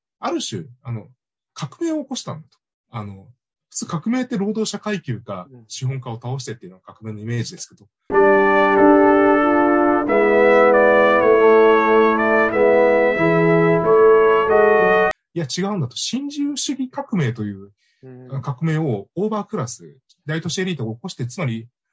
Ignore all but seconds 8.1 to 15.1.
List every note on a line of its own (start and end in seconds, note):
8.10 8.76 G3
8.10 10.06 D4
8.10 9.42 G4
8.10 8.76 D5
8.76 10.07 D4
8.76 10.07 A4
9.42 10.03 F4
10.03 11.21 G#3
10.03 11.38 B3
10.03 13.13 E4
10.03 10.73 E5
10.73 11.20 D5
11.20 12.52 A3
11.20 12.17 C#5
11.38 12.51 A3
12.17 12.50 D5
12.51 13.16 G#3
12.51 13.16 B3
12.51 13.82 E5
13.16 13.81 E3
13.16 14.46 E4
13.16 13.83 G#4
13.83 14.47 A3
13.83 15.11 A4
13.83 14.49 C#5
14.47 14.78 G#3
14.47 15.11 F#4
14.47 15.11 D#5
14.78 15.11 F#3